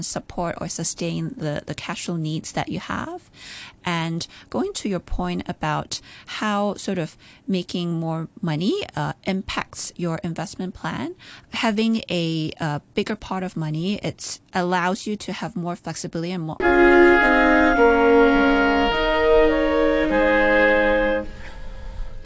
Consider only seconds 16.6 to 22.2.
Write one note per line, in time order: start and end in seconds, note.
16.60 17.18 C#4
16.60 17.20 F4
16.60 17.75 G#4
16.60 18.91 F5
17.21 17.76 C4
17.21 17.74 D#4
17.74 18.33 A#3
17.74 18.89 C#4
17.74 20.08 A#4
18.33 18.90 G#3
18.90 20.05 D#3
18.90 21.23 D#4
18.90 19.48 D#5
19.49 20.06 C#5
20.09 21.25 G#3
20.09 21.25 G#4
20.09 21.24 C5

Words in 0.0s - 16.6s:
support or sustain the, the cash flow needs that you have. And going to your point about how sort of making more money uh, impacts your investment plan, having a, a, bigger pot of money, it allows you to have more flexibility and more,